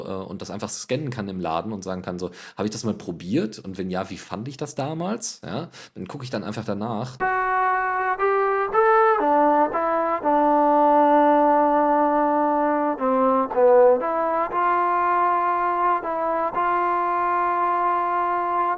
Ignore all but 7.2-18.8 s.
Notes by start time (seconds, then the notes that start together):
7.20 F#4
8.18 G4
8.73 A4
9.19 D4
9.72 E4
10.22 D4
12.98 C4
13.54 B3
14.00 E4
14.51 F4
16.02 E4
16.55 F4